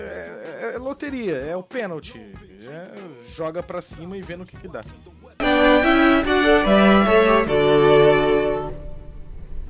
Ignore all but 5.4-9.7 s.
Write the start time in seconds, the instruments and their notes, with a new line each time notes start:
5.40 cello B3, viola D4, violin D5 G5
5.82 cello C#4, viola E4, violin E5
6.24 cello D4, viola F#4, violin D5 F#5
6.43 viola A4
6.64 cello G3, viola B4, violin E5
7.05 cello A3, viola A4, violin C#5
7.26 viola G4
7.46 cello D3, viola F#4, violin A4 D5